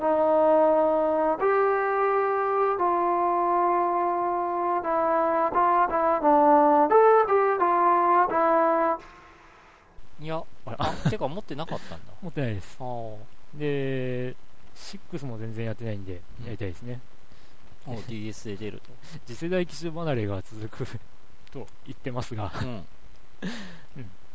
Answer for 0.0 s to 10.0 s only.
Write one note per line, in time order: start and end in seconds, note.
0.00 1.38 D#4
1.40 2.78 G4
2.78 4.83 F4
4.83 5.52 E4
5.54 5.88 F4
5.89 6.21 E4
6.21 6.89 D4
6.89 7.24 A4
7.27 7.59 G4
7.59 8.28 F4
8.29 8.98 E4